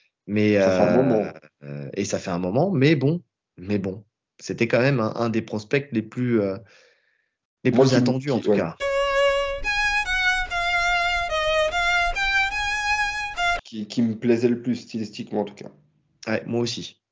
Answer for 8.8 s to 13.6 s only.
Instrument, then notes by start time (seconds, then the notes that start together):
violin
8.80 C#5
9.63 G#5
10.05 F#5
10.50 F5
11.29 D#5
11.71 F5
12.15 G5
12.50 G#5
13.37 F5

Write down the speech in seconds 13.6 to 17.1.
Qui, qui, me plaisait le plus stylistiquement en tout cas. Ouais, moi aussi.